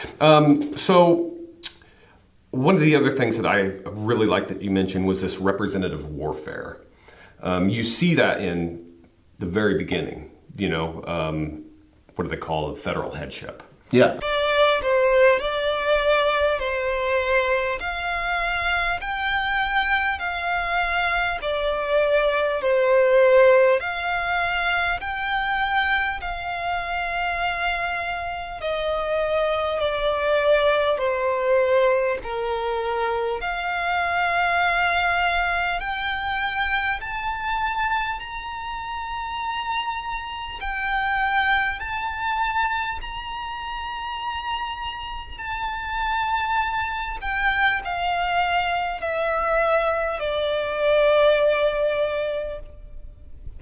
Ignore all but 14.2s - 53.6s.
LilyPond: \new Staff \with { instrumentName = "violin" } { \time 4/4 \tempo 4 = 50 d''8 c''8 d''4 c''4 f''4 | g''4 f''4 d''4 c''4 | f''4 g''4 f''2 | dis''4 d''4 c''4 ais'4 |
f''2 g''4 a''4 | ais''2 g''4 a''4 | ais''2 a''4. g''8 | f''4 e''4 d''2 | }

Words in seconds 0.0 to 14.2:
Um, so one of the other things that I really like that you mentioned was this representative warfare. Um, you see that in the very beginning. You know, um, what do they call it? Federal headship. Yeah.